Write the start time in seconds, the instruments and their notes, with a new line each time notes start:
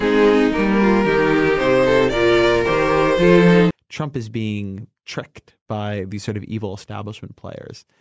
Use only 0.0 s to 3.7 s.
0.00 cello G#3, viola C4, violin D#4 G#4
0.51 cello G3, viola A#3, violin A#4
0.81 violin F4
1.04 cello D#3, viola D#4, violin G4
1.58 cello C3, violin C5
1.85 violin A4
2.09 cello A#2, viola F4, violin A#4 D5
2.65 cello D#3, viola G4, violin C5
3.17 cello F3, viola F4, violin A4
3.47 viola D#4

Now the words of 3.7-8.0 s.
Trump is being tricked by these sort of evil establishment players.